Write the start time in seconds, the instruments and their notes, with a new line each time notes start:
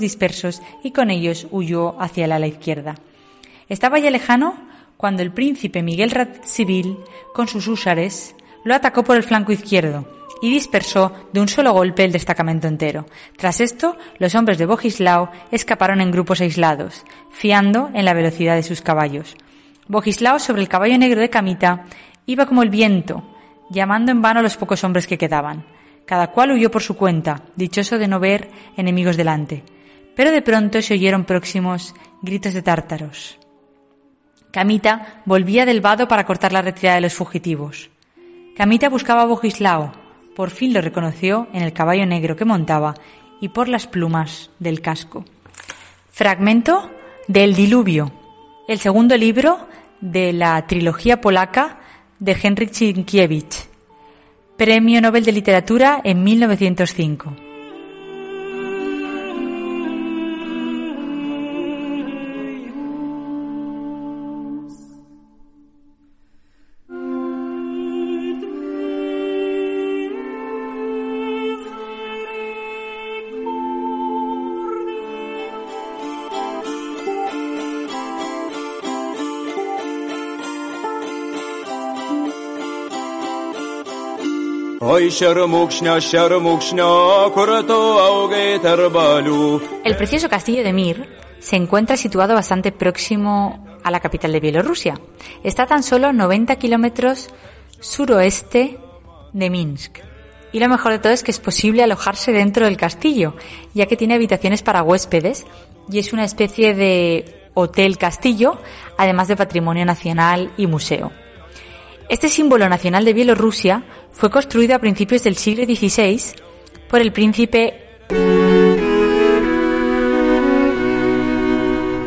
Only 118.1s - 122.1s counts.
118.10 cello F#3, viola C#4, violin F#4 A4
118.78 cello G#3, viola B3, violin E4 G#4
119.11 cello A3
119.42 cello B3, violin F#4
120.10 violin D#4
120.41 violin C#4
120.75 cello B2, violin D#4